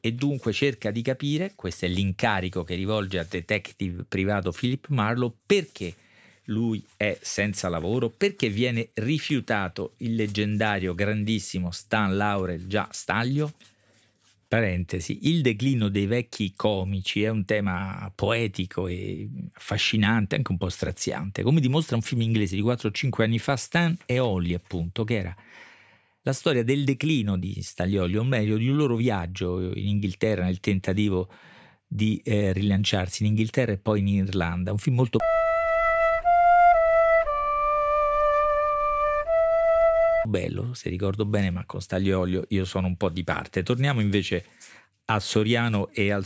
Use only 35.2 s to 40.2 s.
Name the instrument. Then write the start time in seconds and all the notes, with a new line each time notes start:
flute
35.20 E5
36.24 F5
36.73 E5
37.24 D5
39.25 E5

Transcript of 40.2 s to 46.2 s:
bello, se ricordo bene, ma con Staglio Olio io sono un po' di parte. Torniamo invece a Soriano e al